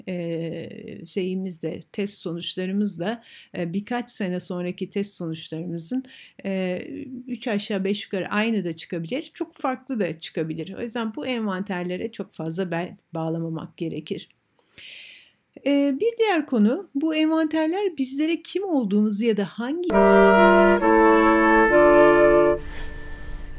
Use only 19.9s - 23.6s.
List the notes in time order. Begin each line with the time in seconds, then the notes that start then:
19.90 G3 G4 A#4 E5
20.35 F4
20.79 A3 E4 A4 C#5
21.68 D3 F4 D5